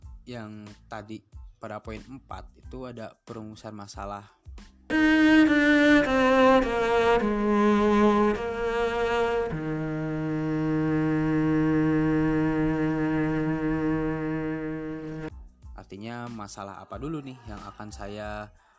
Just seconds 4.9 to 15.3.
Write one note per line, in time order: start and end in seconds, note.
4.90 5.47 D#4
5.47 6.04 D4
6.05 6.62 C4
6.62 7.20 A#3
7.20 8.35 G#3
8.35 9.50 A#3
9.52 15.28 D#3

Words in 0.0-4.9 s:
yang tadi pada poin 4 itu ada perumusan masalah